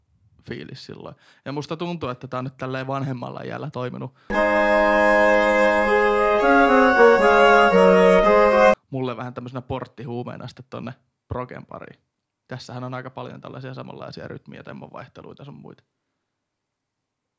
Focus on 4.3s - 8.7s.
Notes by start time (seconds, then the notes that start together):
4.30 G#3 D#4 C5 G#5
5.87 G#4
6.16 D#5
6.39 C#4 C#5 F5
6.67 C4 F#5
6.95 A#3 F#4
7.17 G#3 G#4 F5
7.70 F#3 A#4 D#5
8.22 G#3 G#4 C5
8.51 F#4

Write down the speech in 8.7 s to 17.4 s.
mulle vähän tämmöisenä porttihuumeena sitten tonne progen pariin. Tässähän on aika paljon tällaisia samanlaisia rytmiä ja temmonvaihteluita sun muita.